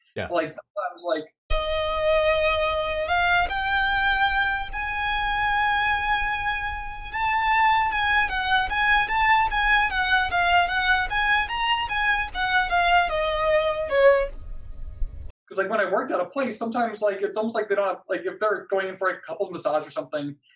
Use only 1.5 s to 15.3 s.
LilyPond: \new Staff \with { instrumentName = "violin" } { \time 4/4 \tempo 4 = 150 dis''1 | f''4 g''2. | gis''1~ | gis''2 a''2 |
gis''4 fis''4 gis''4 a''4 | gis''4 fis''4 f''4 fis''4 | gis''4 ais''4 gis''4 fis''4 | f''4 dis''2 cis''4 | }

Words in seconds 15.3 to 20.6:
because like when I worked at a place, sometimes like it's almost like they don't have like if they're going in for a couples massage or something,